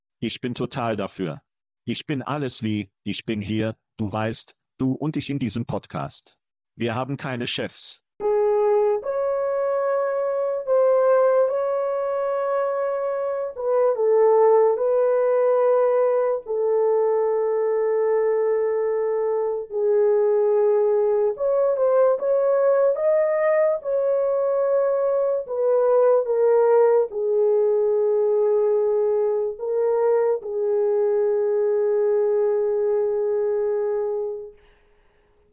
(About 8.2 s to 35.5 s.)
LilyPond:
\new Staff \with { instrumentName = "horn" } { \time 4/4 \tempo 4 = 73 gis'4 cis''2 c''4 | cis''2~ cis''8 b'8 a'4 | b'2 a'2~ | a'2 gis'2 |
cis''8 c''8 cis''4 dis''4 cis''4~ | cis''4 b'4 ais'4 gis'4~ | gis'2 ais'4 gis'4~ | gis'1 | }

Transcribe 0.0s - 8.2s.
Ich bin total dafür. Ich bin alles wie, ich bin hier, du weißt, du und ich in diesem Podcast. Wir haben keine Chefs.